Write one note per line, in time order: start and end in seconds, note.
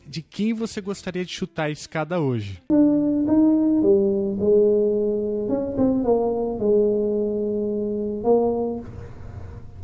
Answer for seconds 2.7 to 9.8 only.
2.70 3.26 D4
3.27 3.82 D#4
3.82 4.38 G3
4.40 5.48 G#3
5.48 5.76 C#4
5.77 6.04 C4
6.04 6.59 A#3
6.59 8.24 G#3
8.24 8.79 A#3